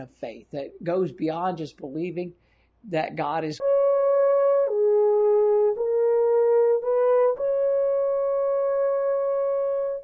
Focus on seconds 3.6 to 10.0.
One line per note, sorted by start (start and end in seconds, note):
3.60 4.67 C#5
4.67 5.74 G#4
5.76 6.82 A#4
6.82 7.35 B4
7.36 10.03 C#5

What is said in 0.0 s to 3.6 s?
of faith that goes beyond just believing that God is